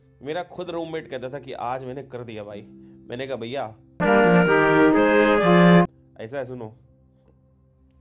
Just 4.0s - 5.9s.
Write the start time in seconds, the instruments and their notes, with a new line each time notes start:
4.00 cello G3, saxophone A#3, trumpet D4, clarinet A#4
4.24 cello F3
4.45 cello D#3, saxophone D#4, trumpet G4
4.93 cello G#3, trumpet G#4, clarinet C5
5.37 cello F3, saxophone F4, clarinet D5